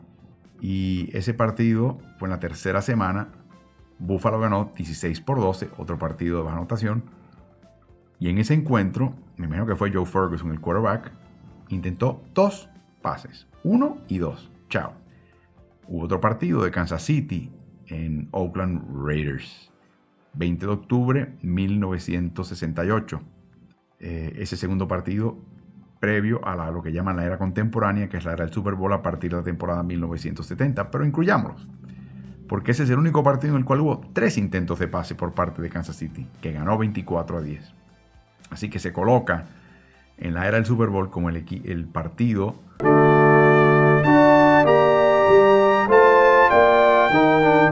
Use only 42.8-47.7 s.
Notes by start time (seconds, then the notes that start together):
42.80 D3 A3 F#4 D5
44.03 D4 F#4 D5 A5
44.64 A#3 G4 A#5
45.28 G3
45.87 A3 F4 C5 A5
46.49 A#3 D5 G5
47.09 D#3 D#4 A#4
47.41 D4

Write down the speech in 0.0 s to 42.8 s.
Y ese partido fue en la tercera semana. Buffalo ganó 16 por 12, otro partido de baja anotación. Y en ese encuentro, me imagino que fue Joe Ferguson, el quarterback, intentó dos pases, uno y dos. Chao. Hubo otro partido de Kansas City en Oakland Raiders, 20 de octubre 1968. Eh, ese segundo partido previo a lo que llaman la era contemporánea, que es la era del Super Bowl a partir de la temporada 1970, pero incluyámoslos, porque ese es el único partido en el cual hubo tres intentos de pase por parte de Kansas City, que ganó 24 a 10. Así que se coloca en la era del Super Bowl como el, el partido,